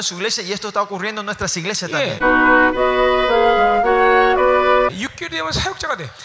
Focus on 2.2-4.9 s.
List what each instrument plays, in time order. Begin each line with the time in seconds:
2.20 bassoon B2, clarinet D#4, oboe F#4, flute B4
2.72 bassoon B3, clarinet F#4, oboe B4, flute D#5
3.27 bassoon A#3, clarinet G#4, flute F5
3.57 bassoon G#3
3.82 bassoon A#3, clarinet F#4, oboe C#5, flute F#5
4.36 bassoon B3, oboe B4, flute D5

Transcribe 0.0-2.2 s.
su iglesia y esto está ocurriendo en nuestras iglesias también.